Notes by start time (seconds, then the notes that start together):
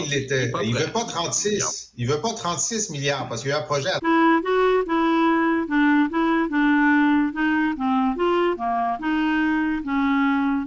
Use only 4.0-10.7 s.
4.02 E4
4.42 F#4
4.85 E4
5.67 D4
6.09 E4
6.49 D4
7.32 D#4
7.76 C4
8.16 F4
8.57 A#3
8.99 D#4
9.83 C#4